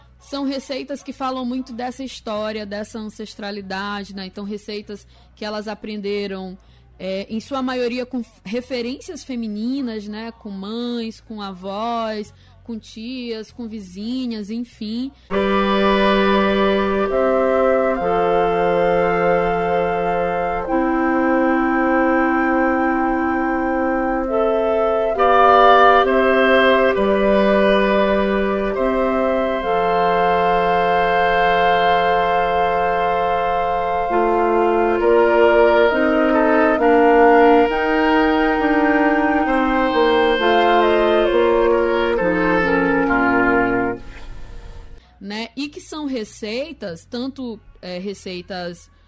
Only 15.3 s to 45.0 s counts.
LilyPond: <<
  \new Staff \with { instrumentName = "flute" } { \time 4/4 \tempo 4 = 67 d''2 e''4 f''4~ | f''2 g''2~ | g''2 e''4 f''4 | e''4 d''2 e''4 |
f''1~ | f''2 d''4 dis''4 | f''4 g''2. | f''8 dis''8 cis''4 c''8 ais'4. | }
  \new Staff \with { instrumentName = "oboe" } { \time 4/4 b'2 c''2~ | c''1~ | c''2. d''4 | c''4 b'2 c''4~ |
c''1~ | c''2 ais'4. a'8 | ais'2. c''4~ | c''4. ais'8 a'4 f'4 | }
  \new Staff \with { instrumentName = "clarinet" } { \time 4/4 g'2. a'4~ | a'2 e'2~ | e'2 a'4 g'4~ | g'1 |
a'1~ | a'4 f'2 dis'4 | d'4 dis'2. | f'2 dis'8 cis'4. | }
  \new Staff \with { instrumentName = "bassoon" } { \time 4/4 g2 c'4 f4~ | f2 c'2~ | c'2. b4 | c'4 g2 c'4 |
f1~ | f4 a4 ais4 c'4 | ais4 dis'4 d'4 c'8 ais8 | a4 ais4 f4 ais,4 | }
>>